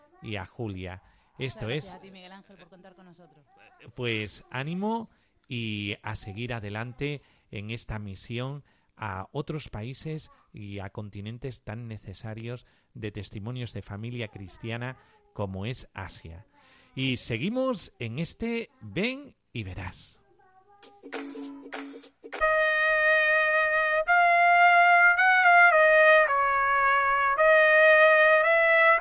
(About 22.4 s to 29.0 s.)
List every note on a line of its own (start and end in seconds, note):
22.40 24.05 D#5
24.07 25.17 F5
25.17 25.44 F#5
25.44 25.71 F5
25.71 26.26 D#5
26.27 27.37 C#5
27.37 28.43 D#5
28.43 28.98 E5